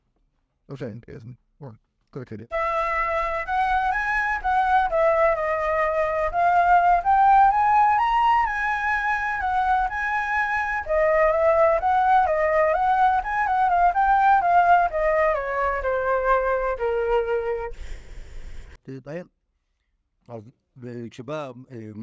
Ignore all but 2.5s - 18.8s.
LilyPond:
\new Staff \with { instrumentName = "flute" } { \time 4/4 \tempo 4 = 126 e''2 fis''4 gis''4 | fis''4 e''4 dis''2 | f''4. g''4 gis''4 ais''8~ | ais''8 gis''2 fis''4 gis''8~ |
gis''4. dis''4 e''4 fis''8~ | fis''8 dis''4 fis''4 gis''8 fis''8 f''8 | g''4 f''4 dis''4 cis''4 | c''2 ais'2 | }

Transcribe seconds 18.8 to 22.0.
תתראיין. אז כשבא אה,